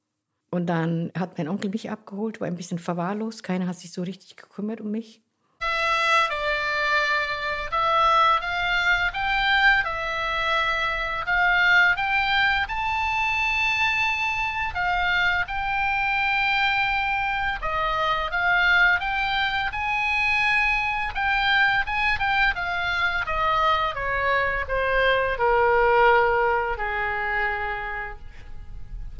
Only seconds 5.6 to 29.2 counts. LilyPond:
\new Staff \with { instrumentName = "oboe" } { \time 4/4 \tempo 4 = 85 e''4 d''2 e''4 | f''4 g''4 e''2 | f''4 g''4 a''2~ | a''4 f''4 g''2~ |
g''4 dis''4 f''4 g''4 | gis''2 g''4 gis''8 g''8 | f''4 dis''4 cis''4 c''4 | ais'2 gis'2 | }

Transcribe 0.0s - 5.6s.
und dann hat mein Onkel mich abgeholt, war ein bisschen verwahrlost. Keiner hat sich so richtig gekümmert um mich.